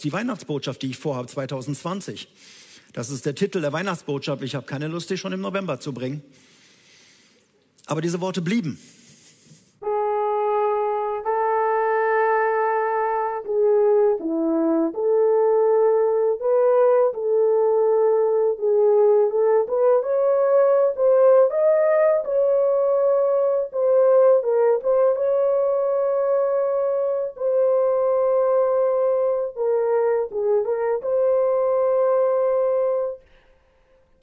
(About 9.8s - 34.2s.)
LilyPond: \new Staff \with { instrumentName = "horn" } { \time 4/4 \tempo 4 = 82 gis'2 a'2~ | a'4 gis'4 e'4 a'4~ | a'4 b'4 a'2 | gis'4 a'8 b'8 cis''4~ cis''16 c''8. |
dis''4 cis''2 c''4 | ais'8 c''8 cis''2. | c''2. ais'4 | gis'8 ais'8 c''2. | }